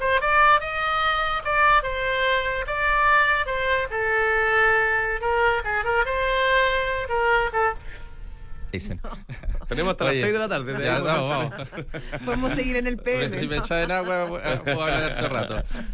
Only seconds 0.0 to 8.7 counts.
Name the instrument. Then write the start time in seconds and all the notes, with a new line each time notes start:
oboe
0.00 C5
0.21 D5
0.60 D#5
1.44 D5
1.83 C5
2.67 D5
3.46 C5
3.90 A4
5.21 A#4
5.64 G#4
5.84 A#4
6.05 C5
7.09 A#4
7.53 A4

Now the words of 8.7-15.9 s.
dicen. Tenemos hasta las Oye, 6 de la tarde. Ya, tenemos vamos. Podemos seguir en el PM. si me ¿no? traen agua, pu- puedo hablar todo el rato.